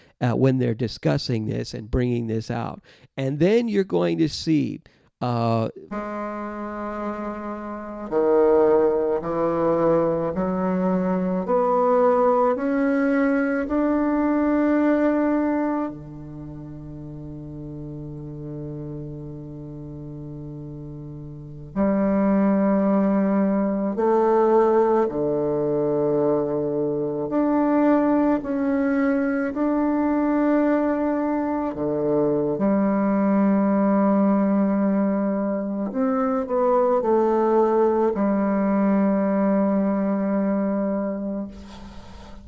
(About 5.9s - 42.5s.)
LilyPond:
\new Staff \with { instrumentName = "bassoon" } { \time 4/4 \tempo 4 = 54 gis2 dis4 e4 | fis4 b4 cis'4 d'4~ | d'4 d2.~ | d2~ d16 g4.~ g16~ |
g16 a4 d2 d'8.~ | d'16 cis'4 d'2 d8. | g2. c'8 b8 | a4 g2. | }